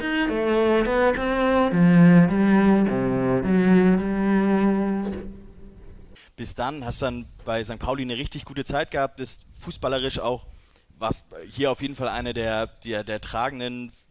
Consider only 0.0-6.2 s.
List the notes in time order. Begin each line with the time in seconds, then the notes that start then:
0.00 D#4
0.29 A3
0.85 B3
1.17 C4
1.71 F3
2.28 G3
2.89 C3
3.43 F#3
3.98 G3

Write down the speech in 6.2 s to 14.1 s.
Bis dann hast dann bei St. Pauli eine richtig gute Zeit gehabt, bist fußballerisch auch, warst hier auf jeden Fall eine der, der, der tragenden